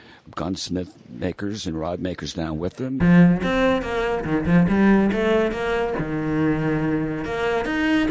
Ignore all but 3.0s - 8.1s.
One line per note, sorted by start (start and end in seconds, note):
3.00 3.41 F3
3.43 3.81 C4
3.81 4.24 A#3
4.24 4.45 D#3
4.45 4.67 F3
4.68 5.10 G3
5.11 5.51 A3
5.51 5.93 A#3
5.98 7.24 D#3
7.24 7.65 A#3
7.65 8.07 D#4